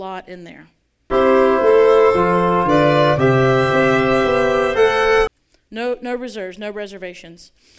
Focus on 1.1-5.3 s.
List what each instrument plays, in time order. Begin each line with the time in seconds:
1.10 tuba C4, trombone E4, clarinet G4, violin C5
1.61 tuba A3, clarinet A4
2.13 tuba F3, trombone F4
2.64 tuba D3, clarinet B4, violin D5
3.17 tuba C3, trombone G4, clarinet C5, violin E5
3.72 tuba C4
4.24 tuba B3
4.75 tuba A3, trombone A4, violin F#5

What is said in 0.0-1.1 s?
lot in there?